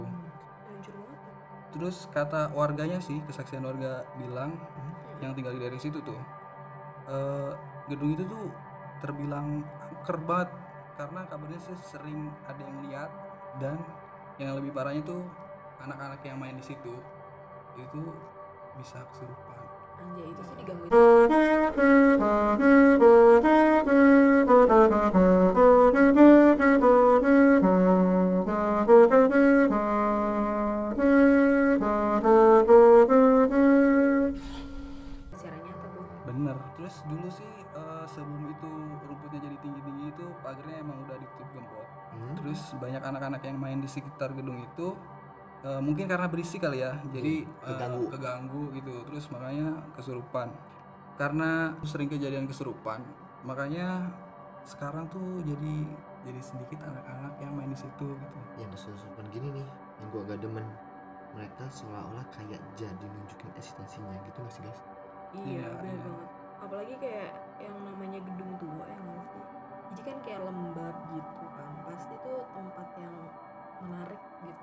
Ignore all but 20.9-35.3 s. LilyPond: \new Staff \with { instrumentName = "bassoon" } { \time 4/4 \tempo 4 = 143 ais4 dis'4 cis'4 gis4 | cis'4 ais4 dis'4 cis'4~ | cis'8 b8 a8 gis8 fis4 b4 | cis'8 d'4 cis'8 b4 cis'4 |
fis2 gis4 ais8 c'8 | cis'4 gis2. | cis'2 gis4 a4 | ais4 c'4 cis'2 | }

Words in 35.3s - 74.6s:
secara nyata tuh. bener terus dulu sih eh, sebelum itu rumputnya jadi tinggi-tinggi itu pagarnya emang udah ditutup gembok Hmm? terus banyak anak-anak yang main di sekitar gedung itu eh, mungkin karena berisik kali ya jadi Iya, eh, keganggu. keganggu gitu terus makanya kesurupan karena sering kejadian kesurupan makanya sekarang tuh jadi jadi sedikit anak-anak yang main di situ gitu Yang kesusupan gini nih, yang gua agak demen. Mereka seolah-olah kayak jadi nunjukin eksistensinya gitu gak sih guys? Iya, Iya, bener iya. banget. Apalagi kayak yang namanya gedung tua ya nggak sih? Jadi kan kayak lembab gitu kan. Pasti tuh tempat yang menarik gitu